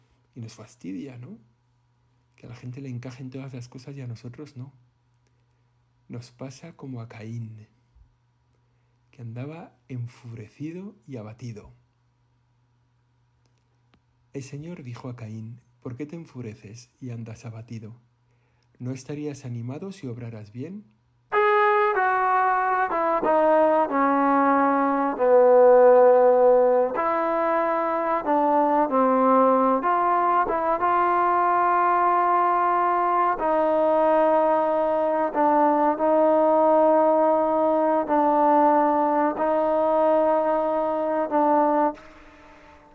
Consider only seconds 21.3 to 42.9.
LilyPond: \new Staff \with { instrumentName = "trombone" } { \time 4/4 \tempo 4 = 93 gis'4 fis'4. e'8 dis'4 | cis'2 b2~ | b8. e'2 d'4 c'16~ | c'4~ c'16 f'4 e'8 f'4~ f'16~ |
f'2~ f'8. dis'4~ dis'16~ | dis'4.~ dis'16 d'4 dis'4~ dis'16~ | dis'2 d'2 | dis'2. d'4 | }